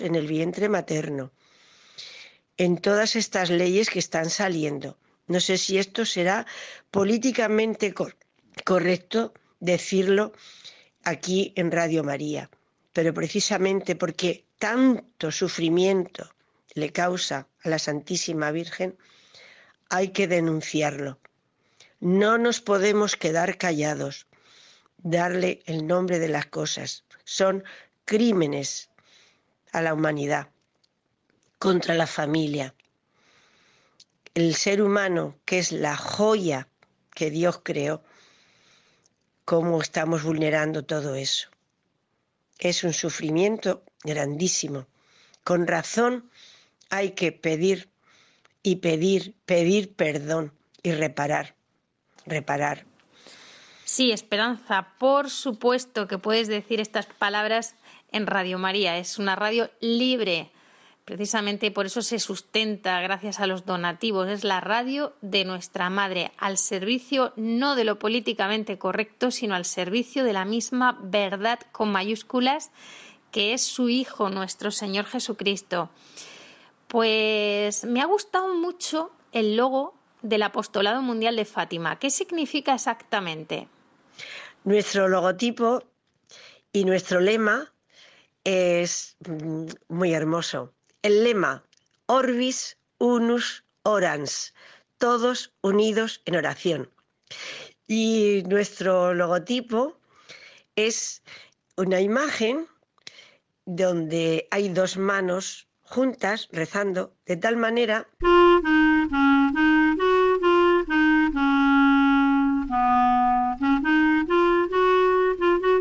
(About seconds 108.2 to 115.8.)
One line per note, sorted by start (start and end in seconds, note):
108.22 108.62 F4
108.62 109.06 D#4
109.10 109.52 C#4
109.52 109.96 D#4
109.96 110.39 F#4
110.39 110.84 F4
110.87 111.32 D#4
111.32 112.66 C#4
112.68 113.58 B3
113.58 113.81 C#4
113.81 114.25 D#4
114.26 114.68 F4
114.68 115.36 F#4
115.37 115.60 F4
115.60 115.80 F#4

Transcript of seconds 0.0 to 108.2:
en el vientre materno, en todas estas leyes que están saliendo. No sé si esto será políticamente correcto decirlo aquí en Radio María, pero precisamente porque tanto sufrimiento le causa a la Santísima Virgen, hay que denunciarlo. No nos podemos quedar callados, darle el nombre de las cosas. Son crímenes a la humanidad, contra la familia. El ser humano, que es la joya que Dios creó, cómo estamos vulnerando todo eso. Es un sufrimiento grandísimo. Con razón hay que pedir y pedir, pedir perdón y reparar, reparar. Sí, Esperanza, por supuesto que puedes decir estas palabras en Radio María. Es una radio libre. Precisamente por eso se sustenta gracias a los donativos. Es la radio de nuestra madre, al servicio no de lo políticamente correcto, sino al servicio de la misma verdad con mayúsculas que es su Hijo, nuestro Señor Jesucristo. Pues me ha gustado mucho el logo del Apostolado Mundial de Fátima. ¿Qué significa exactamente? Nuestro logotipo y nuestro lema es mm, muy hermoso el lema Orbis Unus Orans, todos unidos en oración. Y nuestro logotipo es una imagen donde hay dos manos juntas rezando, de tal manera